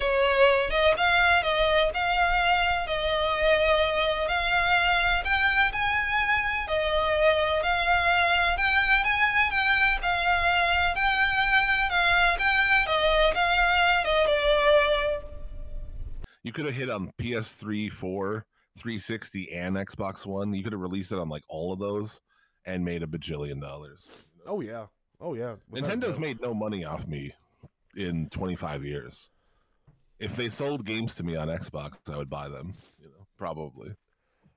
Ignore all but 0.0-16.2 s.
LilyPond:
\new Staff \with { instrumentName = "violin" } { \time 4/4 \tempo 4 = 126 cis''4. dis''8 f''4 dis''4 | f''2 dis''2~ | dis''4 f''2 g''4 | gis''2 dis''2 |
f''2 g''4 gis''4 | g''4 f''2 g''4~ | g''4 f''4 g''4 dis''4 | f''4. dis''8 d''2 | }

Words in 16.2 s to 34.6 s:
You could have hit on PS3, 4, 360, and Xbox One. You could have released it on like all of those and made a bajillion dollars. Oh yeah, oh yeah. Without Nintendo's made no money off me in 25 years. If they sold games to me on Xbox, I would buy them. You know, probably.